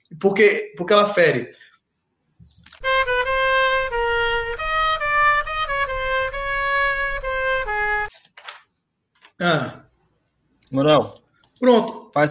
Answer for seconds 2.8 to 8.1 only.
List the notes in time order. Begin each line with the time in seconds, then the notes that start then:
2.83 C5
3.06 B4
3.24 C5
3.90 A#4
4.58 D#5
4.99 D5
5.45 D#5
5.67 C#5
5.87 C5
6.32 C#5
7.22 C5
7.66 G#4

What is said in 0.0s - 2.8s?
Porque, porque ela fere.